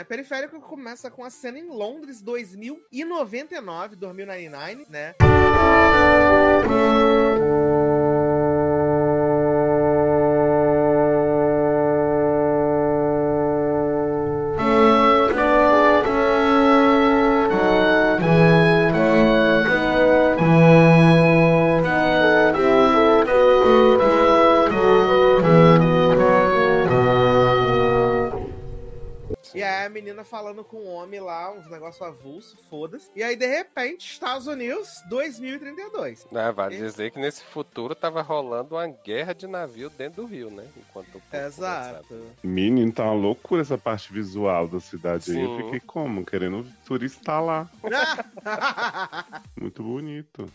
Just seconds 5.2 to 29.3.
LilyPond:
<<
  \new Staff \with { instrumentName = "oboe" } { \time 4/4 \tempo 4 = 83 d''2 e''4 fis''4~ | fis''1~ | fis''1~ | fis''4 e''4 d''4 e''4~ |
e''4 fis''4 gis''4 fis''4~ | fis''4 gis''2 fis''4 | e''4 dis''4 e''4 dis''4 | e''8 dis''8 cis''4 dis''2 | }
  \new Staff \with { instrumentName = "horn" } { \time 4/4 a'4. g'8 a'2~ | a'1~ | a'1~ | a'2~ a'8 gis'8 a'4~ |
a'2 gis'4 cis''4 | b'2.~ b'8 a'8 | g'8 a'8 b'2 a'8 b'8 | gis'8 fis'2.~ fis'8 | }
  \new Staff \with { instrumentName = "horn" } { \time 4/4 fis'8 e'8 d'4 cis'4 d'4~ | d'1~ | d'1~ | d'4 cis'4 d'4 cis'4~ |
cis'4 dis'4 e'2 | dis'4 e'2 dis'4 | e'4 fis'4 e'4 fis'4 | b4. ais8 b4 ais4 | }
  \new Staff \with { instrumentName = "double bass" } { \time 4/4 d'8 cis'8 b4 a4 d4~ | d1~ | d1~ | d4 a4 b4 cis'4~ |
cis'4 fis4 e4 a4 | b4 e2 b4 | c'4 b8 a8 gis4 fis4 | e4 fis4 b,2 | }
>>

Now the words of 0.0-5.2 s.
Periférico começa com a cena em Londres 2099, 2099, né?